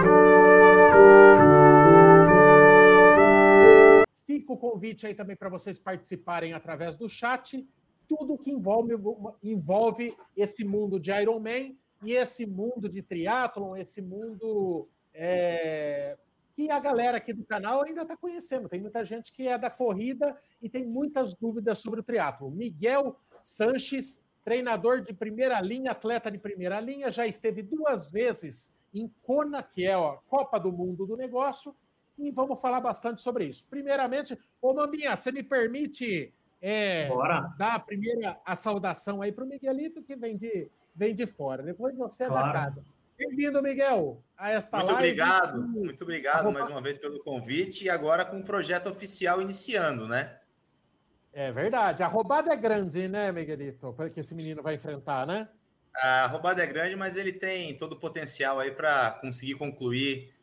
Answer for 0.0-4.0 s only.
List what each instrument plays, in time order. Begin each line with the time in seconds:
0.00 tuba F#3, trombone D4, horn A4, trumpet D5
0.91 tuba G3, horn G4, trumpet A#4
1.37 tuba D3, horn F#4, trumpet A4
1.82 tuba E3, horn G4
2.27 tuba F#3, horn A4, trumpet D5
3.14 tuba G3, horn G4, trumpet E5
3.62 tuba A3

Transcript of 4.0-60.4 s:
Fica o convite aí também para vocês participarem através do chat. Tudo que envolve, envolve esse mundo de Ironman e esse mundo de triatlon, esse mundo é, que a galera aqui do canal ainda está conhecendo. Tem muita gente que é da corrida e tem muitas dúvidas sobre o triatlo. Miguel Sanches, treinador de primeira linha, atleta de primeira linha, já esteve duas vezes em Kona, que é a Copa do Mundo do Negócio, e vamos falar bastante sobre isso. Primeiramente, ô Maminha, você me permite é, dar a primeira a saudação aí para o Miguelito, que vem de, vem de fora. Depois você é claro. da casa. Bem-vindo, Miguel, a esta muito live. Obrigado, muito obrigado mais uma vez pelo convite e agora com o projeto oficial iniciando, né? É verdade. A roubada é grande, né, Miguelito? Para que esse menino vai enfrentar, né? A roubada é grande, mas ele tem todo o potencial aí para conseguir concluir